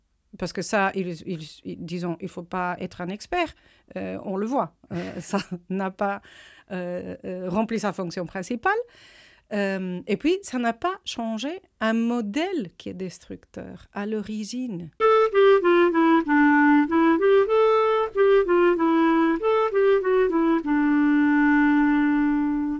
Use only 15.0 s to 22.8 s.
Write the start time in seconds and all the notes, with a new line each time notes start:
15.00 A4
15.32 G4
15.61 F4
15.91 E4
16.25 D4
16.87 E4
17.18 G4
17.46 A4
18.14 G4
18.45 F4
18.76 E4
19.39 A4
19.71 G4
20.01 F#4
20.29 E4
20.63 D4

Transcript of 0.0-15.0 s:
Parce que ça, disons, il ne faut pas être un expert, euh, on le voit. Euh, ça n'a pas euh, rempli sa fonction principale. Et puis, ça n'a pas changé un modèle qui est destructeur à l'origine.